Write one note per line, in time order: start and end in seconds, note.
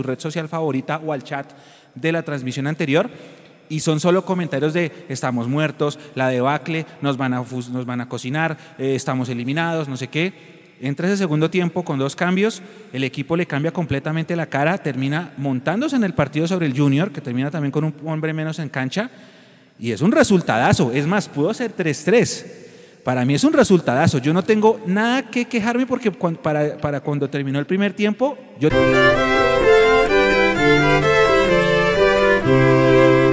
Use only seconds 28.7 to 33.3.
28.70 29.14 C3
28.70 28.92 E4
28.70 29.16 G4
28.70 28.93 C5
28.92 29.14 F4
28.92 29.15 D5
29.14 29.37 C4
29.14 29.60 G4
29.14 30.09 C5
29.14 29.62 E5
29.39 29.62 B3
29.62 30.08 A3
29.62 29.83 A4
29.62 30.08 F5
29.83 30.07 C4
30.07 30.55 G3
30.07 30.30 D4
30.07 30.56 B4
30.07 30.54 G5
30.33 30.55 E4
30.54 31.03 D3
30.54 30.78 F4
30.54 30.81 A4
30.54 31.01 F5
30.79 31.03 G4
30.79 31.00 B4
31.00 31.26 A3
31.00 31.25 A4
31.00 31.93 C5
31.00 31.47 E5
31.25 31.46 G3
31.25 31.48 E4
31.46 31.92 F3
31.46 31.95 A4
31.46 32.42 D5
31.95 32.41 G3
31.95 32.18 G4
31.95 32.42 B4
32.19 32.40 F4
32.40 33.32 C3
32.40 33.32 E4
32.40 33.32 G4
32.40 33.32 C5